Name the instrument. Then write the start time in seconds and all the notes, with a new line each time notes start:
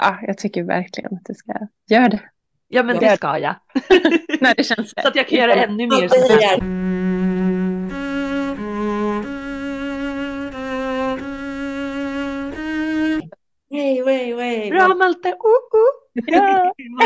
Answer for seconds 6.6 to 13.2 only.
cello
6.60 F#3
7.90 C#4
8.57 G#3
9.23 C#4
10.52 C4
11.19 C#4
12.55 D#4